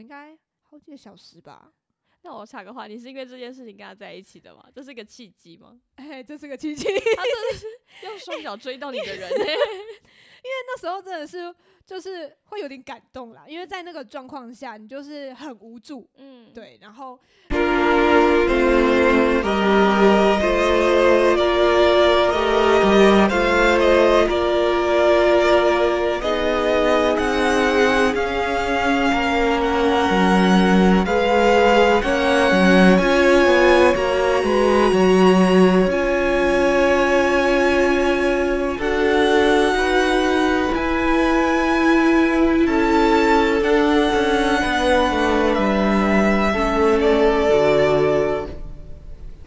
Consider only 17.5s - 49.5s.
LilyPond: <<
  \new Staff \with { instrumentName = "violin" } { \time 4/4 \tempo 4 = 62 ais'4 c''4 dis''2 | d''4 dis''4 f''8 dis''8 d''4~ | d''4 dis''4 fis''4 f''4~ | f''8 fis''4. f''4 fis''4 |
gis''4 ais''2 gis''4~ | gis''2 fis''2 | gis''2 a''4 fis''4~ | fis''4 e''4. d''4. | }
  \new Staff \with { instrumentName = "violin" } { \time 4/4 f'2 ais'4 c''4 | ais'2 c''4 ais'4~ | ais'4 gis'2. | ais'2 b'4 cis''4~ |
cis''4. b'8 cis''2~ | cis''2 a'4 b'4~ | b'2 a'2 | b'2 a'2 | }
  \new Staff \with { instrumentName = "viola" } { \time 4/4 d'4 c'4 g'4 f'4~ | f'4 g'4 f'2~ | f'4 dis'2 cis'4~ | cis'2 gis'4 cis'4 |
f'4 fis'2 f'4~ | f'2 fis'2 | e'2. d'4~ | d'2 cis'4 fis'4 | }
  \new Staff \with { instrumentName = "cello" } { \time 4/4 ais4 a4 g4 a4 | ais4 a8 g8 a4 ais4~ | ais4 b4 c'4 cis'4 | ais4 fis4 gis4 ais8 fis8 |
cis'8 b8 ais8 gis8 fis4 cis'4~ | cis'2 d'4 dis'4 | e'2 cis'4 d'8 cis'8 | b8 a8 g4 a4 d4 | }
>>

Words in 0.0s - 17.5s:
应该好几个小时吧。那我插个话，你是因为这件事情跟他在一起的吗？这是个契机吗？哎，这是个契机，他真的是用双脚追到你的人， 因为那时候真的是就是会有点感动啦，因为在那个状况下，你就是很无助，嗯，对，然后